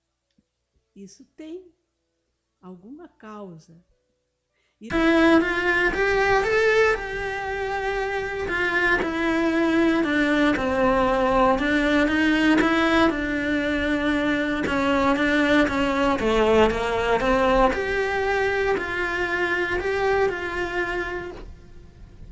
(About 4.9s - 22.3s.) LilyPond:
\new Staff \with { instrumentName = "cello" } { \time 4/4 \tempo 4 = 117 e'4 f'4 g'4 a'4 | g'2. f'4 | e'2 d'4 c'4~ | c'4 d'4 dis'4 e'4 |
d'2. cis'4 | d'4 cis'4 a4 ais4 | c'4 g'2 f'4~ | f'4 g'4 f'2 | }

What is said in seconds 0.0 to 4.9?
Isso tem alguma causa. E